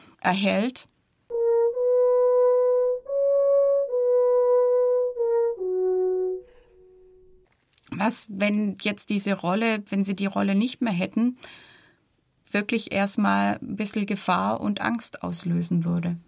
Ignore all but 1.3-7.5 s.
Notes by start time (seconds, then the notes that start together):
1.30 A#4
1.73 B4
3.05 C#5
3.88 B4
5.15 A#4
5.57 F#4